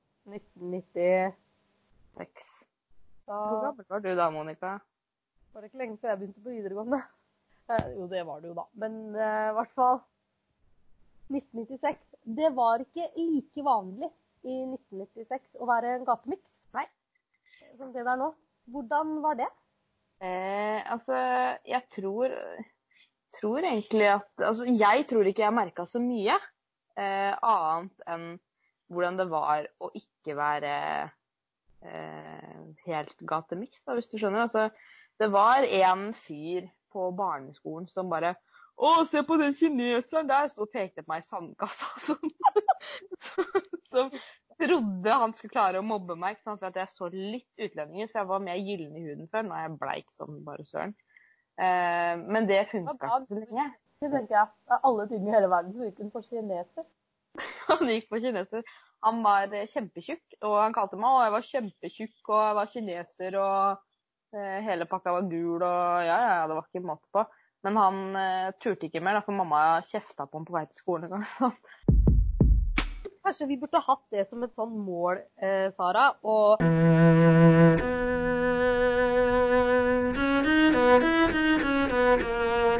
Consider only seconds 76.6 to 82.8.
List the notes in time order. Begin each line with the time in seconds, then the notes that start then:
76.60 E3
77.79 B3
80.15 C#4
80.44 D#4
80.73 B3
81.01 E4
81.31 D#4
81.62 C#4
81.89 B3
82.21 A#3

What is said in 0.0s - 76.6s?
1996. Da Hvor gammel var du da, Monica? var det ikke lenge før jeg begynte på videregående. Eh, jo, det var det jo da. Men eh, i hvert fall 1996. Det var ikke like vanlig i 1996 å være en gatemiks. Nei. Som det der nå. Hvordan var det? Eh, altså, jeg tror, tror egentlig at Altså, jeg tror ikke jeg merka så mye eh, annet enn hvordan det var å ikke være eh, helt gatemiks, da, hvis du skjønner. Altså, det var en fyr på barneskolen som bare Å, se på den kineseren der! Så pekte på meg i sandkassa. Sånn. Så, så trodde han skulle klare å mobbe meg sant? for at jeg så litt utlending ut. For jeg var mer gyllen i huden før. Nå er jeg bleik som bare søren. Eh, men det funka ikke så lenge. Det tenker jeg. Alle ting i hele verden som gikk hun på kineser. Han gikk på kineser. Han var eh, kjempetjukk, og han kalte meg og jeg var kjempetjukk, og jeg var kineser, og eh, hele pakka var gul, og ja, ja, det var ikke måte på. Men han eh, turte ikke mer, da, for mamma kjefta på ham på vei til skolen en gang. Så. Kanskje vi burde hatt det som et sånn mål, eh, Sara, å,